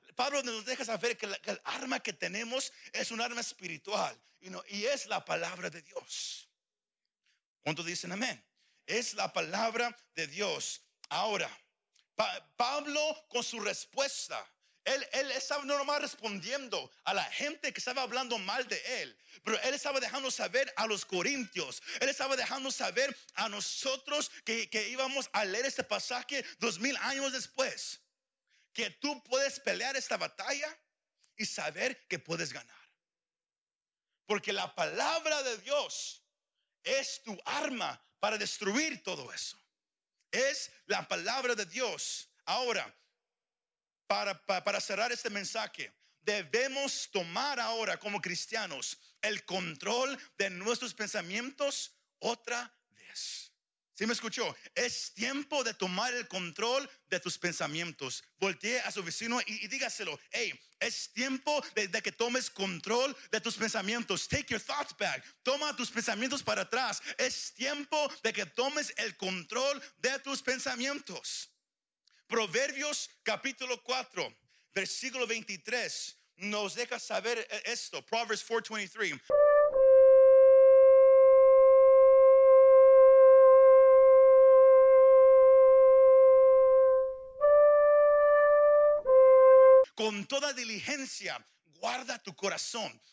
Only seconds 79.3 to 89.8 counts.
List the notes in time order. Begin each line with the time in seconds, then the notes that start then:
79.30 D5
79.72 C5
87.39 D5
89.04 C5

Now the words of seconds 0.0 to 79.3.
Pablo nos deja saber que, el arma que tenemos es un arma espiritual y, y es la palabra de Dios. ¿Cuántos dicen amén? Es la palabra de Dios. Ahora, Pablo con su respuesta él, estaba no nomás respondiendo a la gente que estaba hablando mal de él, pero él estaba dejando saber a los corintios, él estaba dejando saber a nosotros que, que íbamos a leer este pasaje dos mil años después, que tú puedes pelear esta batalla y saber que puedes ganar. Porque la palabra de Dios es tu arma para destruir todo eso. Es la palabra de Dios. Ahora, para, cerrar este mensaje, debemos tomar ahora como cristianos el control de nuestros pensamientos otra vez. ¿Sí me escuchó? Es tiempo de tomar el control de tus pensamientos. Voltee a su vecino y, dígaselo. Hey, es tiempo de, que tomes control de tus pensamientos. Take your thoughts back. Toma tus pensamientos para atrás. Es tiempo de que tomes el control de tus pensamientos. Proverbios capítulo 4, versículo 23 nos deja saber esto, Proverbs 4:23,